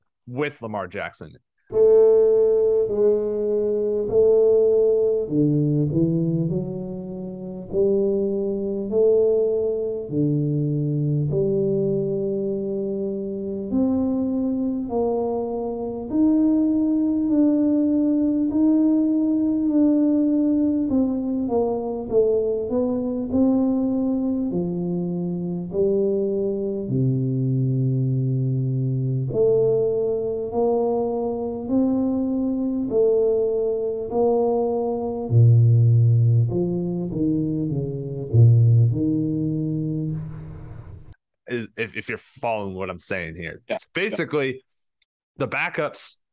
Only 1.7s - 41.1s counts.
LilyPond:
\new Staff \with { instrumentName = "tuba" } { \time 4/4 \tempo 4 = 50 a4 gis4 a4 d8 e8 | fis4 g4 a4 d4 | g2 c'4 ais4 | dis'4 d'4 dis'4 d'4 |
c'8 ais8 a8 b8 c'4 f4 | g4 c2 a4 | ais4 c'4 a4 ais4 | ais,4 f8 dis8 cis8 ais,8 dis4 | }